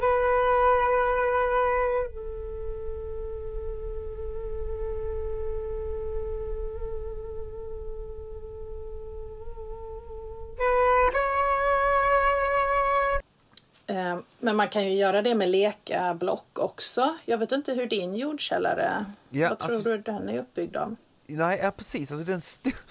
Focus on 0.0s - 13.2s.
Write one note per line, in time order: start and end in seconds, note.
0.00 2.06 B4
2.06 10.58 A4
10.58 11.10 B4
11.13 13.20 C#5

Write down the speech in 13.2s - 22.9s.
Eh, men man kan ju göra det med lekablock också. Jag vet inte hur din jordkällare, Ja, vad tror alltså- du den är uppbyggd av? Nej, ja, precis. Alltså, den, st